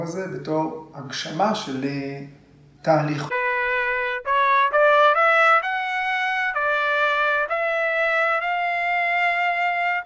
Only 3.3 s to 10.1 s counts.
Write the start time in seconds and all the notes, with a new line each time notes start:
3.30 B4
4.25 C#5
4.72 D5
5.14 E5
5.62 F#5
6.54 D5
7.49 E5
8.40 F5